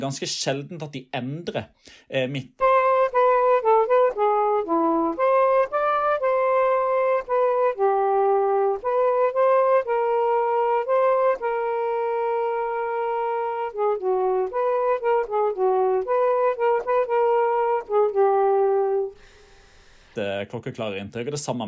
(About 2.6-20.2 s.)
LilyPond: \new Staff \with { instrumentName = "saxophone" } { \time 4/4 \tempo 4 = 116 c''4 b'4 a'8 b'8 gis'4 | e'4 c''4 d''4 c''4~ | c''4 b'4 g'2 | b'4 c''4 ais'2 |
c''4 ais'2.~ | ais'4. gis'8 fis'4 b'4 | ais'8 gis'8 fis'4 b'4 ais'8 b'8 | ais'4. gis'8 g'2 | }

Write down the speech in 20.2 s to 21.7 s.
eh, klokkeklare inntrykk. Det samme